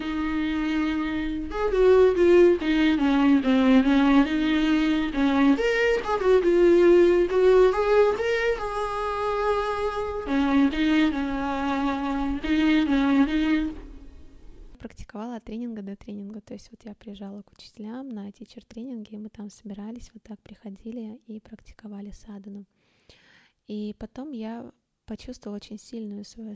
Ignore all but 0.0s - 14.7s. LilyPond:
\new Staff \with { instrumentName = "viola" } { \time 4/4 \tempo 4 = 140 dis'2.~ dis'8 gis'8 | fis'4 f'4 dis'4 cis'4 | c'4 cis'4 dis'2 | cis'4 ais'4 gis'8 fis'8 f'4~ |
f'4 fis'4 gis'4 ais'4 | gis'1 | cis'4 dis'4 cis'2~ | cis'4 dis'4 cis'4 dis'4 | }